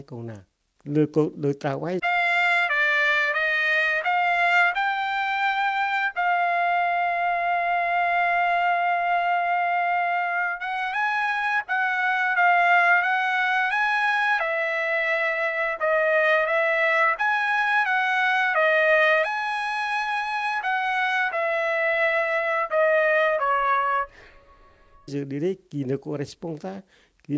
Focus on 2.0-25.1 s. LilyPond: \new Staff \with { instrumentName = "trumpet" } { \time 4/4 \tempo 4 = 87 f''4 d''4 dis''4 f''4 | g''2 f''2~ | f''1~ | f''8 fis''8 gis''4 fis''4 f''4 |
fis''4 gis''4 e''2 | dis''4 e''4 gis''4 fis''4 | dis''4 gis''2 fis''4 | e''2 dis''4 cis''4 | }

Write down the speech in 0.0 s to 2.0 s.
qu'on a le, travail,